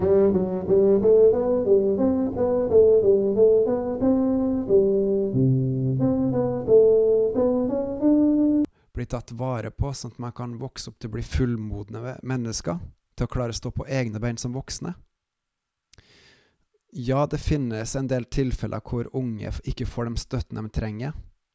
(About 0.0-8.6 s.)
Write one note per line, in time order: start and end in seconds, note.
0.00 0.32 G3
0.32 0.66 F#3
0.68 1.01 G3
1.01 1.32 A3
1.32 1.65 B3
1.65 1.97 G3
1.97 2.31 C4
2.36 2.69 B3
2.69 3.02 A3
3.02 3.35 G3
3.35 3.65 A3
3.65 3.99 B3
4.00 4.67 C4
4.68 5.33 G3
5.33 5.99 C3
5.99 6.32 C4
6.32 6.65 B3
6.67 7.34 A3
7.35 7.68 B3
7.68 8.00 C#4
8.00 8.65 D4